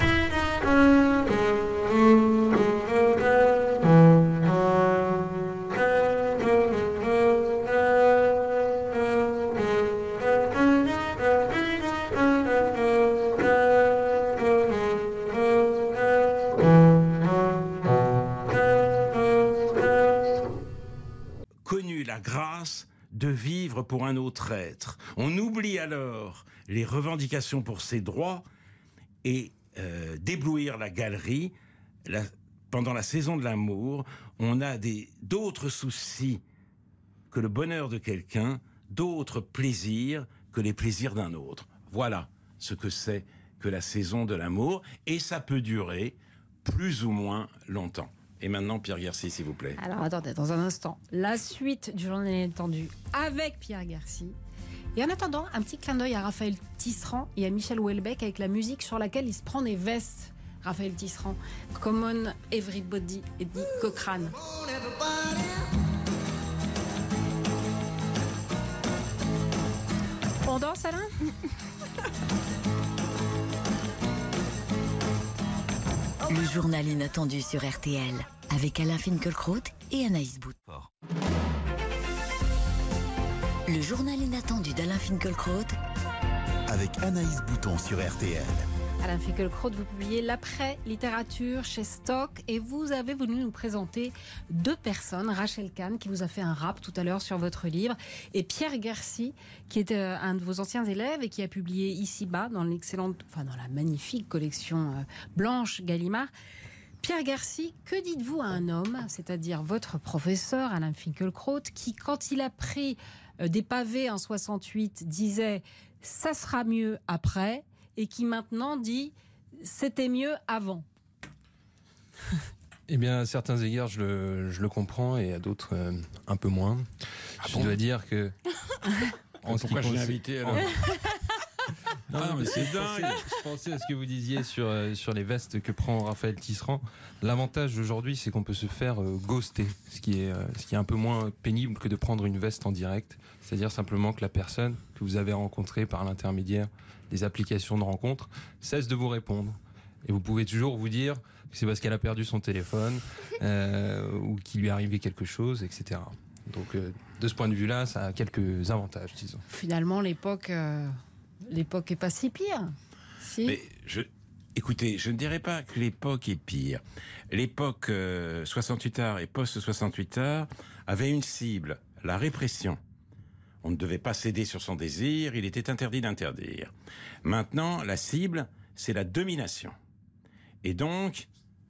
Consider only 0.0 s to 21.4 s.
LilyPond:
\new Staff \with { instrumentName = "double bass" } { \time 4/4 \tempo 4 = 94 e'8 dis'8 cis'4 gis4 a4 | gis8 ais8 b4 e4 fis4~ | fis4 b4 ais8 gis8 ais4 | b2 ais4 gis4 |
b8 cis'8 dis'8 b8 e'8 dis'8 cis'8 b8 | ais4 b4. ais8 gis4 | ais4 b4 e4 fis4 | b,4 b4 ais4 b4 | }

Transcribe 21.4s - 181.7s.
connu la grâce de vivre pour un autre être. On oublie alors les revendications pour ses droits et euh, d'éblouir la galerie. Pendant la saison de l'amour, on a d'autres soucis que le bonheur de quelqu'un, d'autres plaisirs que les plaisirs d'un autre. Voilà ce que c'est que la saison de l'amour, et ça peut durer plus ou moins longtemps. Et maintenant, Pierre Garcy, s'il vous plaît. Alors attendez, dans un instant, la suite du journal étendu avec Pierre Garcy. Et en attendant, un petit clin d'œil à Raphaël Tisserand et à Michel Houellebecq avec la musique sur laquelle il se prend des vestes. Raphaël Tisserand, Common Everybody, Eddie Cochrane. On danse, Alain? Le journal inattendu sur RTL avec Alain Finkielkraut et Anaïs Bout. Le journal inattendu d'Alain Finkielkraut Avec Anaïs Bouton sur RTL. Alain Finkielkraut, vous publiez l'après-littérature chez Stock et vous avez voulu nous présenter deux personnes, Rachel Kahn qui vous a fait un rap tout à l'heure sur votre livre et Pierre Garcy qui est euh, un de vos anciens élèves et qui a publié ici-bas dans l'excellente, enfin dans la magnifique collection euh, blanche Gallimard. Pierre Garcy, que dites-vous à un homme, c'est-à-dire votre professeur Alain Finkielkraut, qui quand il a pris euh, des pavés en 68 disait ça sera mieux après et qui maintenant dit c'était mieux avant. Eh bien, à certains égards, je le, je le comprends et à d'autres, euh, un peu moins. je bon dois dire que. Pourquoi je l'ai invité, alors Non, Ah, mais c'est je dingue. Je pensais à ce que vous disiez sur, euh, sur les vestes que prend Raphaël Tisserand. L'avantage aujourd'hui, c'est qu'on peut se faire euh, ghoster, ce qui, est, euh, ce qui est un peu moins pénible que de prendre une veste en direct. C'est-à-dire simplement que la personne que vous avez rencontrée par l'intermédiaire des applications de rencontre cesse de vous répondre. Et vous pouvez toujours vous dire que c'est parce qu'elle a perdu son téléphone euh, ou qu'il lui est arrivé quelque chose, etc. Donc, euh, de ce point de vue-là, ça a quelques avantages, disons. Finalement, l'époque, euh, l'époque est pas si pire. Si. Mais je, écoutez, je ne dirais pas que l'époque est pire. L'époque euh, 68 heures et post-68 heures avait une cible, la répression. On ne devait pas céder sur son désir, il était interdit d'interdire. Maintenant, la cible, c'est la domination. Et donc,